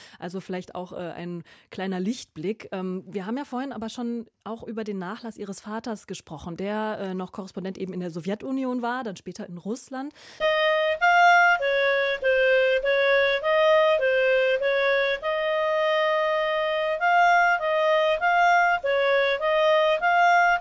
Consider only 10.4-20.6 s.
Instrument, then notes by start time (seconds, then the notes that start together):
clarinet
10.40 D#5
11.00 F5
11.59 C#5
12.21 C5
12.82 C#5
13.42 D#5
13.99 C5
14.60 C#5
15.21 D#5
16.99 F5
17.59 D#5
18.19 F5
18.83 C#5
19.39 D#5
20.00 F5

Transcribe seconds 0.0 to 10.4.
Also vielleicht auch äh, ein kleiner Lichtblick. Ähm, wir haben ja vorhin aber schon auch über den Nachlass Ihres Vaters gesprochen, der äh, noch Korrespondent eben in der Sowjetunion war, dann später in Russland.